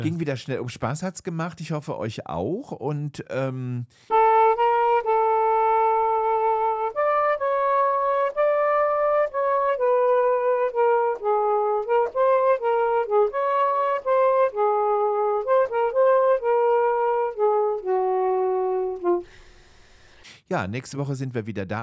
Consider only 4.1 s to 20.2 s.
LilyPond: \new Staff \with { instrumentName = "saxophone" } { \time 4/4 \tempo 4 = 127 a'4 ais'4 a'2~ | a'2 d''4 cis''4~ | cis''4 d''2 cis''4 | b'2 ais'4 gis'4~ |
gis'8 ais'8 c''4 ais'4 gis'8 cis''8~ | cis''4 c''4 gis'2 | c''8 ais'8 c''4 ais'2 | gis'4 fis'2~ fis'8 f'8 | }